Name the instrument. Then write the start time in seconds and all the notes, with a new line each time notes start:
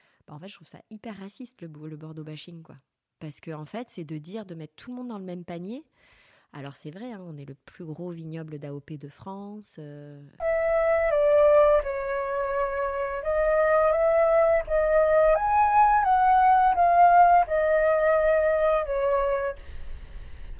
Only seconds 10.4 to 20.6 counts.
flute
10.40 E5
11.11 D5
11.83 C#5
13.23 D#5
13.91 E5
14.67 D#5
15.35 G#5
16.03 F#5
16.75 F5
17.46 D#5
18.85 C#5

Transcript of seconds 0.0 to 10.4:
bah, en fait je trouve ça hyper raciste le, le Bordeaux bashing quoi parce que en fait c'est de dire de mettre tout le monde dans le même panier alors c'est vrai, hein, on est le plus gros vignoble d'AOP de France, euh,